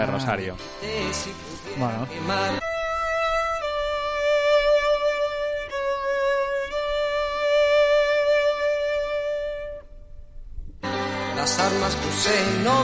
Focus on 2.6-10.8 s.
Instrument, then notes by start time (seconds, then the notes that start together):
violin
2.60 E5
3.61 D5
5.70 C#5
6.71 D5